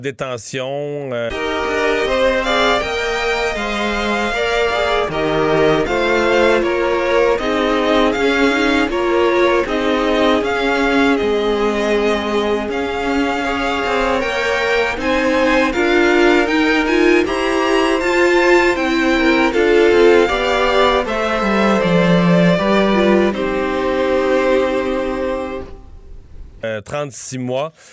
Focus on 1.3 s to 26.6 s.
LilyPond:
<<
  \new Staff \with { instrumentName = "violin" } { \time 4/4 \tempo 4 = 79 dis''4. f''8 g''4 f''4~ | f''4 dis''4 f''4 cis''4 | dis''4 f''4 cis''4 dis''4 | f''4 dis''2 f''4~ |
f''4 g''4 gis''4 f''4 | g''8 gis''8 ais''4 a''4 g''4 | f''2 e''4 d''4~ | d''4 c''2. | }
  \new Staff \with { instrumentName = "violin" } { \time 4/4 ais'4 c''8 d''8 dis''2 | d''4 ais'4 c''4 ais'4 | gis'2 ais'4 gis'4~ | gis'1 |
cis''2 c''4 ais'4~ | ais'4 c''2~ c''8 ais'8 | a'4 d''4 c''2 | b'4 g'2. | }
  \new Staff \with { instrumentName = "viola" } { \time 4/4 g'4. gis'8 ais'4 c''4 | ais'8 gis'8 g'4 f'2 | dis'4 cis'8 dis'8 f'4 dis'4 | cis'4 c'2 cis'4 |
gis'4 ais'4 dis'4 f'4 | dis'8 f'8 g'4 f'4 e'4 | f'4 g'4 a'2 | g'8 f'8 dis'2. | }
  \new Staff \with { instrumentName = "cello" } { \time 4/4 dis'8 d'8 c'4 ais4 gis4 | ais4 dis4 a4 ais4 | c'4 cis'4 ais4 c'4 | cis'4 gis2 cis'4~ |
cis'8 c'8 ais4 c'4 d'4 | dis'4 e'4 f'4 c'4 | d'8 c'8 b4 a8 g8 f4 | g4 c'2. | }
>>